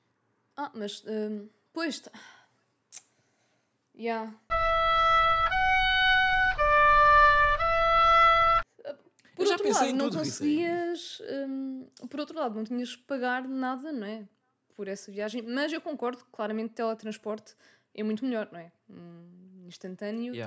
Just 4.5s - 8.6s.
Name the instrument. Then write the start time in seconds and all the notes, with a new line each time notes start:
oboe
4.50 E5
5.50 F#5
6.57 D5
7.58 E5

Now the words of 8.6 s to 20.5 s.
Uh, Por já outro pensei lado, não conseguias. hum, por outro lado, não tinhas que pagar nada, não é? Por essa viagem. Mas eu concordo, claramente, teletransporte é muito melhor, não é? Hum, instantâneo, Yeah.